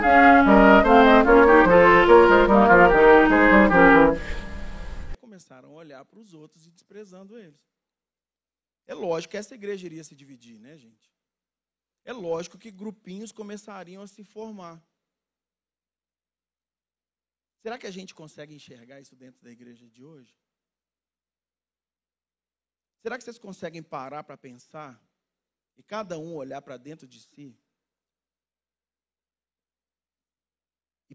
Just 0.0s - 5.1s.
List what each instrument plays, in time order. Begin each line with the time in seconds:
0.00 bassoon C#4, clarinet C#4, oboe G#4, flute F5
0.45 bassoon G3, oboe A#4, flute D#5
0.83 bassoon A3, clarinet C4, oboe C5, flute F5
1.03 flute D#5
1.24 bassoon A#3, clarinet C#4, oboe F4, flute C#5
1.46 clarinet D#4, oboe G4
1.63 bassoon F3, clarinet F4, oboe A4, flute C5
2.07 bassoon A#3, oboe A#4, flute C#5
2.29 bassoon G#3, flute C5
2.46 bassoon G3, clarinet A#3, oboe D#4, flute A#4
2.67 bassoon F3, oboe F4
2.88 bassoon D#3, clarinet D#4, oboe G4
3.28 bassoon G#3, oboe G#4, flute C5
3.50 bassoon G3
3.68 bassoon F3, clarinet C#4, oboe G4, flute A#4
3.93 bassoon E3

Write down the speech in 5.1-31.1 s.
começaram a olhar para os outros e desprezando eles. É lógico que essa igreja iria se dividir, né, gente? É lógico que grupinhos começariam a se formar. Será que a gente consegue enxergar isso dentro da igreja de hoje? Será que vocês conseguem parar para pensar e cada um olhar para dentro de si e